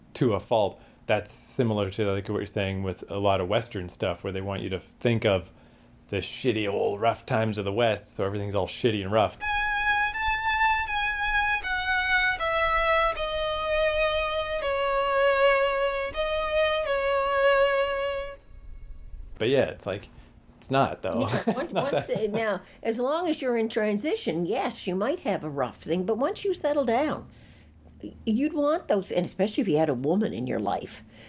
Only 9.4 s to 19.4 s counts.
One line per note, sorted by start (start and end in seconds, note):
9.40 10.13 G#5
10.13 10.86 A5
10.86 11.61 G#5
11.63 12.38 F#5
12.39 13.14 E5
13.15 14.62 D#5
14.62 16.12 C#5
16.14 16.86 D#5
16.86 18.36 C#5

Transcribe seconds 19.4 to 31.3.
But yeah, it's like it's not though. Yeah, once, not once, uh, now, as long as you're in transition, yes, you might have a rough thing, but once you settle down, you'd want those, and especially if you had a woman in your life,